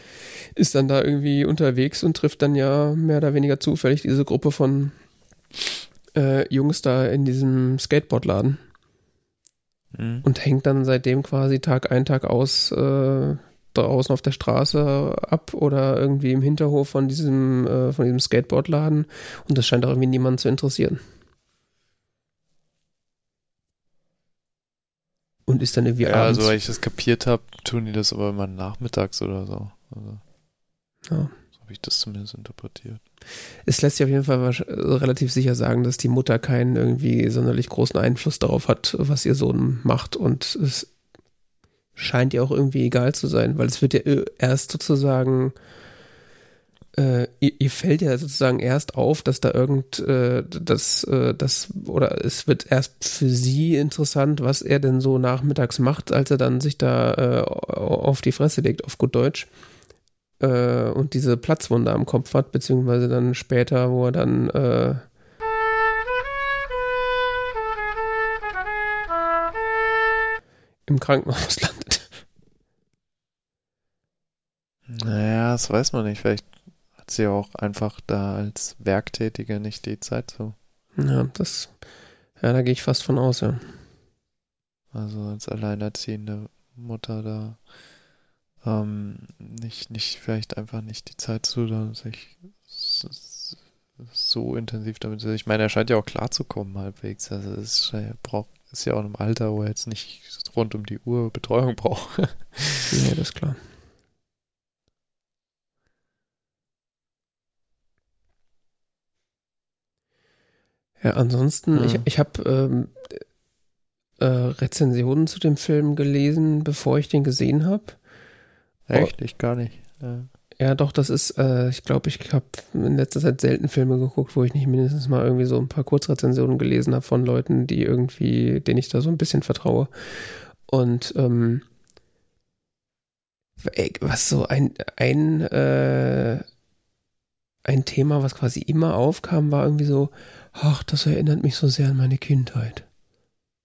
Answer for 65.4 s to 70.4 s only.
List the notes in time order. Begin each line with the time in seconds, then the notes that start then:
65.40 A4
66.06 B4
66.23 C#5
66.69 B4
67.54 A4
67.76 G#4
67.95 A4
68.42 G#4
68.53 F#4
68.64 G#4
69.07 E4
69.53 A4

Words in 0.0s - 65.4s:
ist dann da irgendwie unterwegs und trifft dann ja mehr oder weniger zufällig diese Gruppe von äh, Jungs da in diesem Skateboardladen. Mhm. Und hängt dann seitdem quasi Tag ein, Tag aus äh, draußen auf der Straße ab oder irgendwie im Hinterhof von diesem, äh, von diesem Skateboardladen. Und das scheint auch irgendwie niemanden zu interessieren. Und ist dann irgendwie ja, abends. also weil ich das kapiert habe, tun die das aber immer nachmittags oder so. Also, ja. So habe ich das zumindest interpretiert es lässt sich auf jeden Fall relativ sicher sagen, dass die Mutter keinen irgendwie sonderlich großen Einfluss darauf hat, was ihr Sohn macht. Und es scheint ihr auch irgendwie egal zu sein, weil es wird ja erst sozusagen, äh, ihr, ihr, fällt ja sozusagen erst auf, dass da irgend, äh, das, äh, das, oder es wird erst für sie interessant, was er denn so nachmittags macht, als er dann sich da äh, auf die Fresse legt, auf gut Deutsch äh, und diese Platzwunde am Kopf hat, beziehungsweise dann später, wo er dann äh,